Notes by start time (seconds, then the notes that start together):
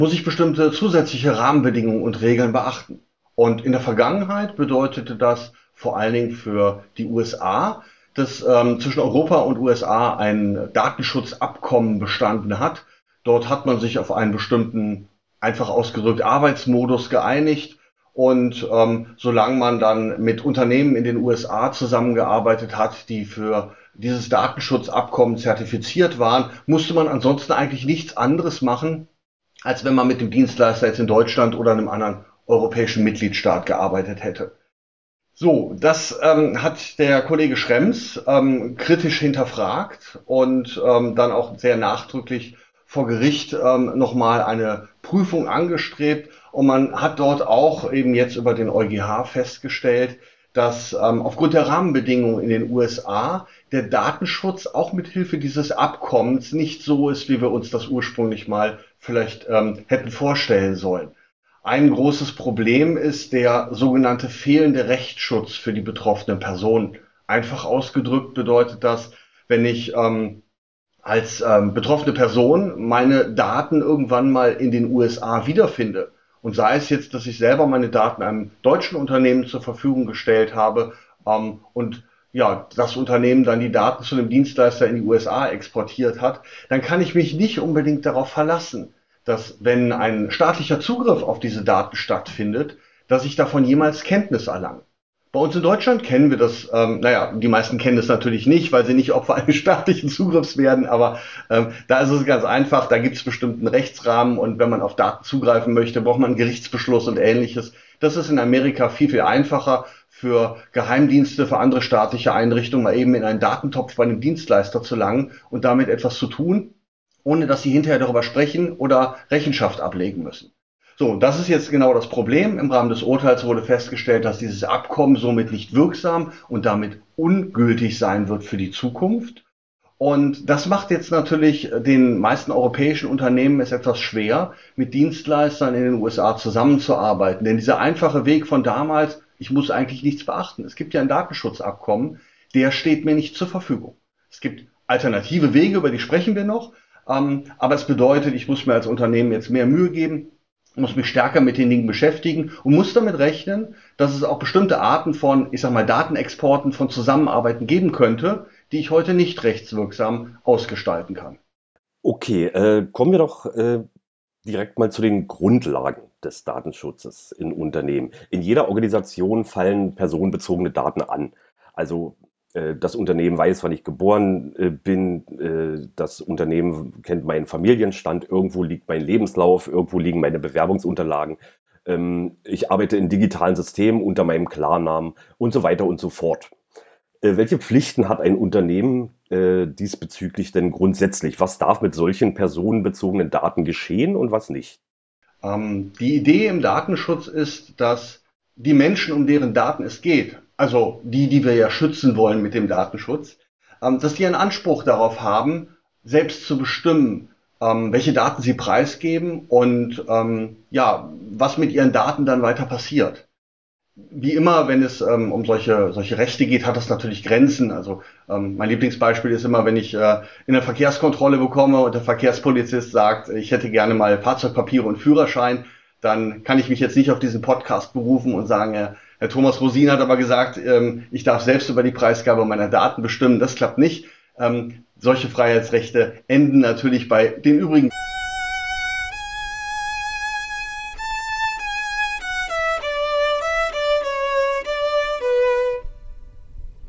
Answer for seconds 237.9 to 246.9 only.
237.90 F#5
239.11 G#5
240.98 A5
241.59 G#5
242.20 F#5
242.49 E5
242.82 D5
243.41 E5
243.72 D5
244.03 C#5
244.64 D5
245.21 B4